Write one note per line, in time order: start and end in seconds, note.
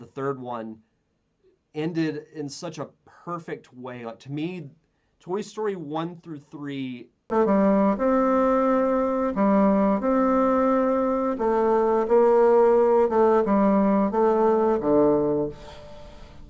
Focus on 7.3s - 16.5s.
7.30 7.45 A3
7.45 7.96 G3
7.97 9.33 C4
9.35 10.00 G3
10.00 11.36 C4
11.38 12.06 A3
12.08 13.09 A#3
13.09 13.43 A3
13.45 14.11 G3
14.11 14.79 A3
14.80 15.48 D3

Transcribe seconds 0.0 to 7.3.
the third one ended in such a perfect way. Like to me, Toy Story 1 through 3